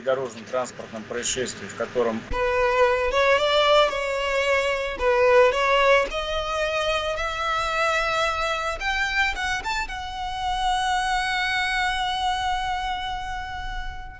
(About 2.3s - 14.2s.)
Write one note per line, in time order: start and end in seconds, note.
2.31 3.11 B4
3.11 3.38 C#5
3.38 3.89 D5
3.89 4.97 C#5
4.99 5.52 B4
5.52 6.06 C#5
6.11 7.16 D#5
7.16 8.78 E5
8.80 9.34 G5
9.35 9.62 F#5
9.64 9.88 A5
9.88 14.19 F#5